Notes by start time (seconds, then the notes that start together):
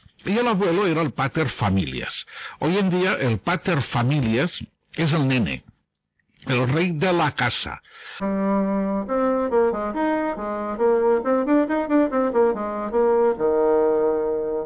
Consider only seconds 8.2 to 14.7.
8.20 G3
9.07 C4
9.50 A#3
9.72 G#3
9.94 D#4
10.36 G#3
10.77 A#3
11.24 C4
11.45 D4
11.68 D#4
11.88 D4
12.10 C4
12.32 A#3
12.54 G#3
12.91 A#3
13.37 D#3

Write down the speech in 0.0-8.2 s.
Y el abuelo era el pater familias. Hoy en día el pater familias es el nene, el rey de la casa.